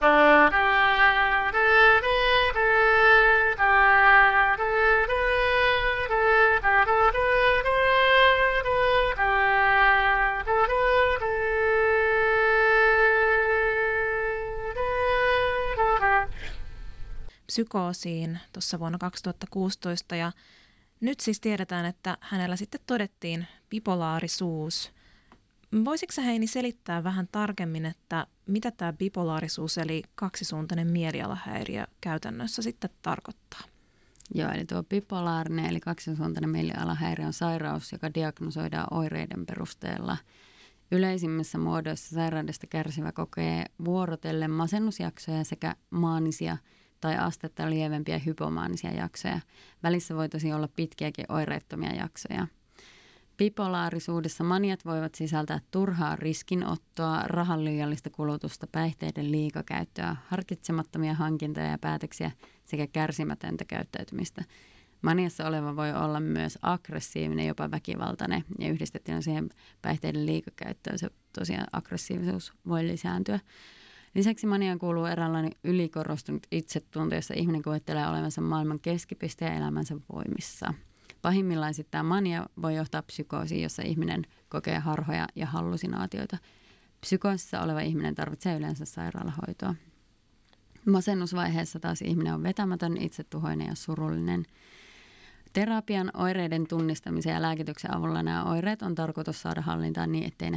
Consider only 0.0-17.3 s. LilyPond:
\new Staff \with { instrumentName = "oboe" } { \time 4/4 \tempo 4 = 118 d'4 g'2 a'4 | b'4 a'2 g'4~ | g'4 a'4 b'2 | a'4 g'8 a'8 b'4 c''4~ |
c''4 b'4 g'2~ | g'8 a'8 b'4 a'2~ | a'1~ | a'4 b'2 a'8 g'8 | }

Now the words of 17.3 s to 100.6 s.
psykoosiin tuossa vuonna 2016 ja nyt siis tiedetään, että hänellä sitten todettiin bipolaarisuus. Voisitko Heini selittää vähän tarkemmin, että mitä tämä bipolaarisuus eli kaksisuuntainen mielialahäiriö käytännössä sitten tarkoittaa? Joo, eli tuo bipolaarinen eli kaksisuuntainen mielialahäiriö on sairaus, joka diagnosoidaan oireiden perusteella. Yleisimmissä muodoissa sairaudesta kärsivä kokee vuorotellen masennusjaksoja sekä maanisia– tai astetta lievempiä hypomaanisia jaksoja. Välissä voi tosi olla pitkiäkin oireettomia jaksoja. Bipolaarisuudessa maniat voivat sisältää turhaa riskinottoa, rahan liiallista kulutusta, päihteiden liikakäyttöä, harkitsemattomia hankintoja ja päätöksiä sekä kärsimätöntä käyttäytymistä. Maniassa oleva voi olla myös aggressiivinen, jopa väkivaltainen ja yhdistettynä siihen päihteiden liikakäyttöön se tosiaan aggressiivisuus voi lisääntyä. Lisäksi maniaan kuuluu eräänlainen ylikorostunut itsetunto, jossa ihminen kuvittelee olevansa maailman keskipiste ja elämänsä voimissa. Pahimmillaan sitten tämä mania voi johtaa psykoosiin, jossa ihminen kokee harhoja ja hallusinaatioita. Psykoosissa oleva ihminen tarvitsee yleensä sairaalahoitoa. Masennusvaiheessa taas ihminen on vetämätön, itsetuhoinen ja surullinen. Terapian oireiden tunnistamisen ja lääkityksen avulla nämä oireet on tarkoitus saada hallintaan niin, ettei ne